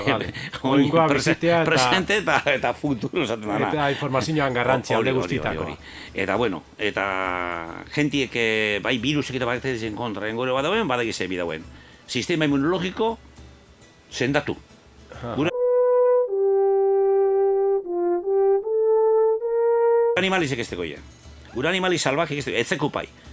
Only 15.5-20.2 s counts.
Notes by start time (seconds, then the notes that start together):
15.50 B4
16.28 G4
17.84 F4
18.22 G4
18.62 A4
19.40 A#4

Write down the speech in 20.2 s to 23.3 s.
animalizek ez tegoia. Gure animali salvajek ez tegoia, etzeko pai.